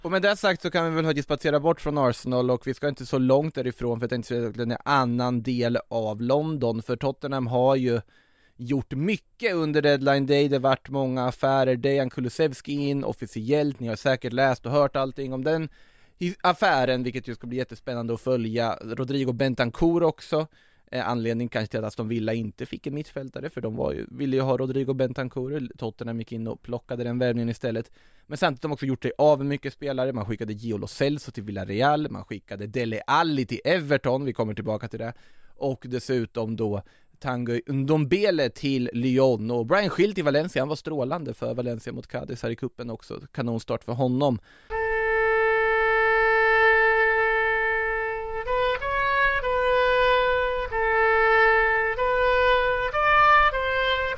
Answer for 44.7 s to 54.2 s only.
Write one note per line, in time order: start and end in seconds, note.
44.70 48.46 A4
48.46 48.77 B4
48.80 49.42 C#5
49.42 50.68 B4
50.71 51.97 A4
51.97 52.92 B4
52.92 53.52 D5
53.52 54.15 C5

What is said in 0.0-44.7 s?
Och med det sagt så kan vi väl faktiskt spacera bort från Arsenal och vi ska inte så långt därifrån för att det är en annan del av London för Tottenham har ju gjort mycket under deadline day, det har varit många affärer, Dejan Kulusevski in officiellt, ni har säkert läst och hört allting om den affären, vilket ju ska bli jättespännande att följa. Rodrigo Bentancourt också, anledning kanske till att Aston Villa inte fick en mittfältare, för de var ju, ville ju ha Rodrigo Bentancourt, Tottenham gick in och plockade den värvningen istället. Men samtidigt har de också gjort sig av med mycket spelare, man skickade Gio Lo Celso till Villarreal, man skickade Dele Alli till Everton, vi kommer tillbaka till det, och dessutom då Tanguy Ndombele till Lyon och Brian Schill till Valencia, han var strålande för Valencia mot Cadiz här i kuppen också, kanonstart för honom.